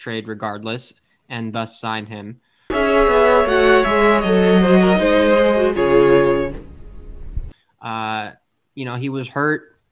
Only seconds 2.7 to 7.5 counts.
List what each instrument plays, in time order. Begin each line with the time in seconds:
2.70 cello C#4, viola G#4, violin C#5 E5
3.07 cello B3
3.44 cello A3, viola F#4, violin F#5
3.83 cello G#3, viola G#4, violin E5
4.21 cello F#3, viola A4, violin D#5
4.60 viola F#4, violin C5
4.81 violin A#4
4.95 cello G#3, viola D#4, violin C5
5.38 viola G#4
5.56 viola F#4
5.73 cello C#3, viola F4, violin G#4 C#5